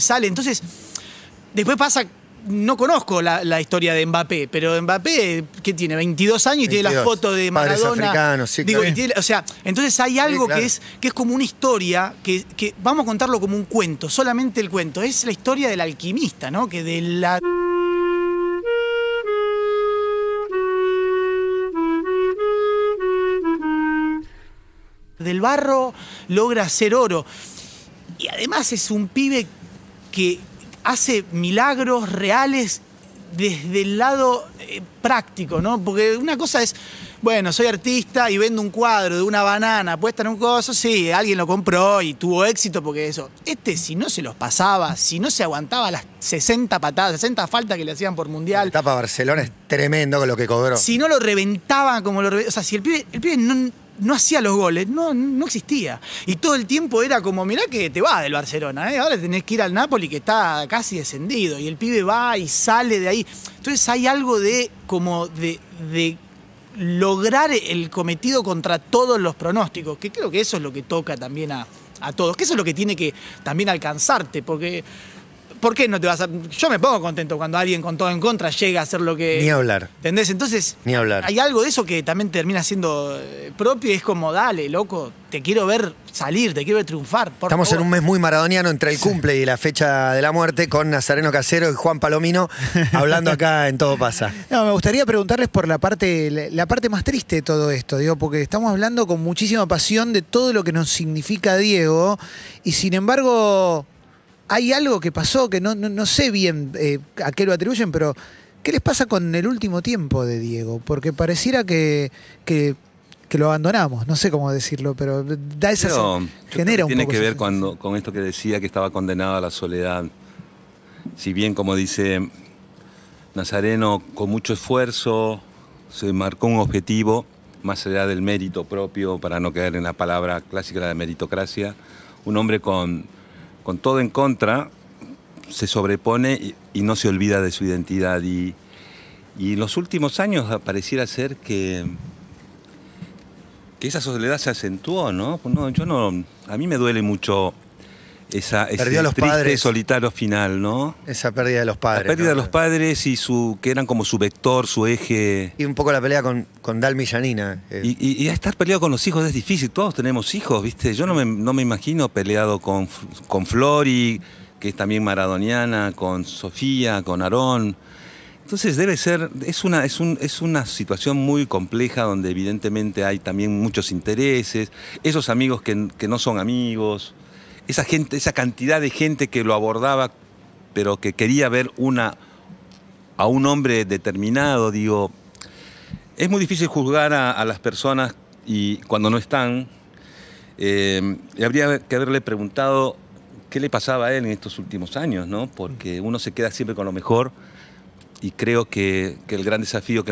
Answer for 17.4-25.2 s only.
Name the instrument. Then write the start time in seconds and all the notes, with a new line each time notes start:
clarinet
17.40 F4
18.62 A#4
19.23 G#4
20.49 F#4
21.72 E4
22.02 F#4
22.35 G#4
22.97 F#4
23.41 E4
23.58 D#4